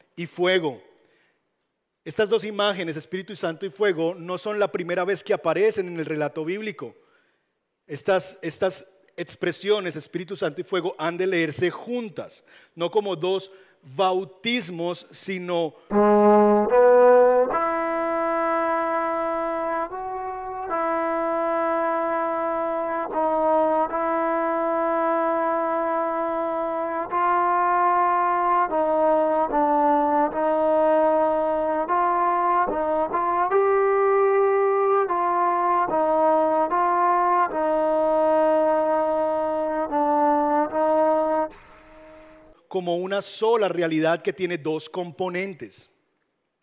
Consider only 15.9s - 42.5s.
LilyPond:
\new Staff \with { instrumentName = "trombone" } { \time 4/4 \tempo 4 = 75 gis4 b4 e'2~ | e'4 fis'4 e'2~ | e'4 dis'4 e'2~ | e'2 f'2 |
dis'4 d'4 dis'2 | f'4 dis'8 f'8 g'2 | f'4 dis'4 f'4 dis'4~ | dis'2 d'4 dis'4 | }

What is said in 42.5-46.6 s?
como una sola realidad que tiene dos componentes.